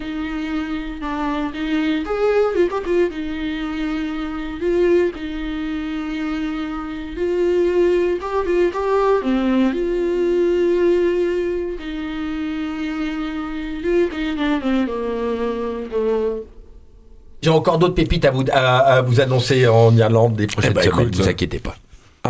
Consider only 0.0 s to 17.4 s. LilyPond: \new Staff \with { instrumentName = "viola" } { \time 4/4 \tempo 4 = 117 dis'2 d'4 dis'4 | gis'4 f'16 g'16 f'8 dis'2~ | dis'4 f'4 dis'2~ | dis'2 f'2 |
g'8 f'8 g'4 c'4 f'4~ | f'2. dis'4~ | dis'2. f'8 dis'8 | d'8 c'8 ais2 a4 | }